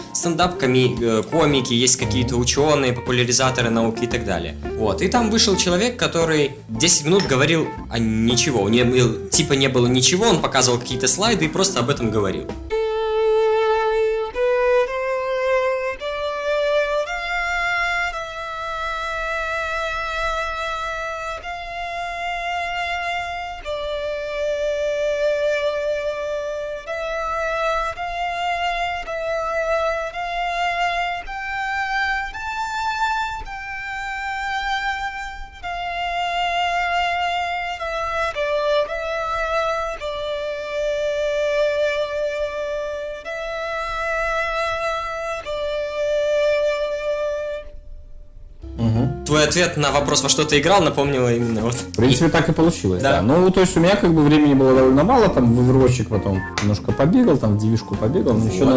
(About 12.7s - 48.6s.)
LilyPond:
\new Staff \with { instrumentName = "violin" } { \time 4/4 \tempo 4 = 55 a'4. b'8 c''4 d''4 | f''4 e''2. | f''2 d''2~ | d''4 e''4 f''4 e''4 |
f''4 g''4 a''4 g''4~ | g''4 f''2 e''8 d''8 | e''4 d''2. | e''2 d''2 | }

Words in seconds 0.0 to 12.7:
стендап э, комики, есть какие-то ученые, популяризаторы науки и так далее. Вот. И там вышел человек, который 10 минут говорил о ничего. У него типа не было ничего, он показывал какие-то слайды и просто об этом говорил.